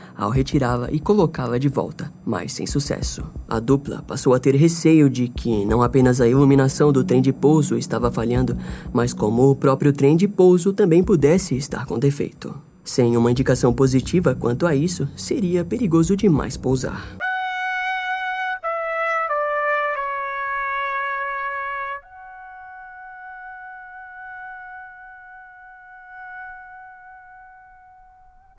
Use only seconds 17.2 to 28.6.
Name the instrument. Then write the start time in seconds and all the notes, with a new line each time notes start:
trumpet
17.20 F#5
18.62 E5
19.28 D5
19.95 C#5
22.01 F#5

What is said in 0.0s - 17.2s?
ao retirá-la e colocá-la de volta, mas sem sucesso. A dupla passou a ter receio de que não apenas a iluminação do trem de pouso estava falhando, mas como o próprio trem de pouso também pudesse estar com defeito. Sem uma indicação positiva quanto a isso, seria perigoso demais pousar.